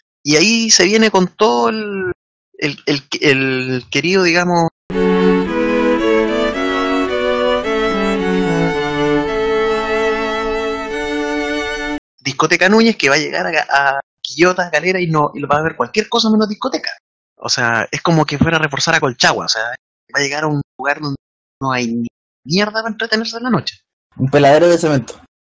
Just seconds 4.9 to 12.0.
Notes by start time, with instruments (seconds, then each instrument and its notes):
4.90 cello F#3, viola C#4, violin F#4 A4
5.45 cello G#3, viola B3, violin E4 B4
5.98 cello A3, viola A3, violin C#5
6.27 viola B3, violin D5
6.52 cello A#3, viola C#4, violin F#4 E5
7.09 viola B3, cello B3, violin D5
7.62 cello A3, viola C#4, violin A4 E5
7.92 cello G3
8.19 cello F#3, violin F#5
8.46 cello E3
8.72 cello D3, viola D4
9.25 cello A3, viola C#4, violin E5
10.90 cello D4, viola D4, violin F#5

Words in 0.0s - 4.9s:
Y ahí se viene con todo el, el, el, el querido, digamos,